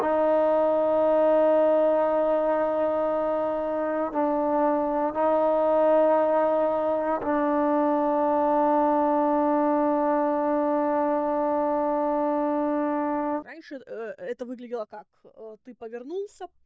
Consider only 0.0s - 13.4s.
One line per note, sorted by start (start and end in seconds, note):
0.00 4.11 D#4
4.11 5.13 D4
5.13 7.20 D#4
7.22 13.42 D4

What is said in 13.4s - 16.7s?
Раньше это выглядело как? Ты повернулся,